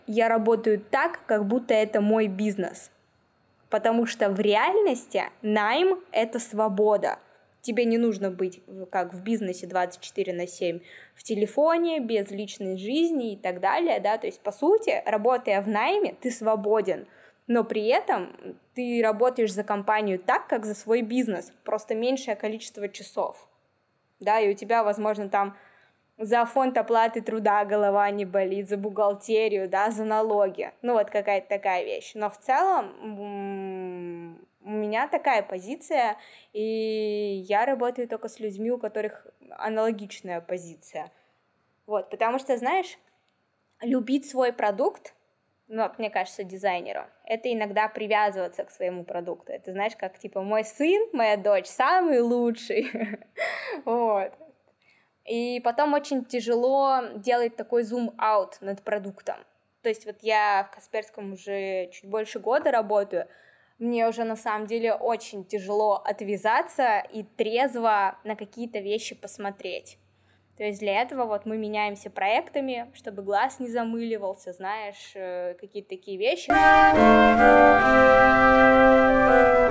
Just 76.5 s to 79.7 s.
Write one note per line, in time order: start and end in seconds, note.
76.50 77.35 D#4
76.50 76.94 D#4
76.50 76.93 G4
76.50 76.95 G5
76.95 77.38 A3
76.95 77.37 C5
76.95 77.81 F5
77.37 77.80 B3
77.37 77.80 D4
77.37 79.71 G4
77.81 79.26 C4
77.81 79.50 C4
77.81 79.08 E5
79.08 79.27 D5
79.26 79.68 B3
79.26 79.70 E5
79.50 79.71 B3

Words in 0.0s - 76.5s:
я работаю так, как будто это мой бизнес. Потому что в реальности найм— это свобода. Тебе не нужно быть, как в бизнесе, 24 на 7 в телефоне, без личной жизни и так далее, да, то есть, по сути, работая в найме, ты свободен, но при этом ты работаешь за компанию так, как за свой бизнес, просто меньшее количество часов, да, и у тебя, возможно, там за фонд оплаты труда голова не болит, за бухгалтерию, да, за налоги. Ну, вот какая-то такая вещь. Но в целом у меня такая позиция, и я работаю только с людьми, у которых аналогичная позиция. Вот, потому что, знаешь, любить свой продукт, ну, мне кажется, дизайнеру, это иногда привязываться к своему продукту. Это, знаешь, как, типа, мой сын, моя дочь самый лучший. Вот. И потом очень тяжело делать такой зум-аут над продуктом. То есть вот я в Касперском уже чуть больше года работаю, мне уже на самом деле очень тяжело отвязаться и трезво на какие-то вещи посмотреть. То есть для этого вот мы меняемся проектами, чтобы глаз не замыливался, знаешь, э, какие-то такие вещи.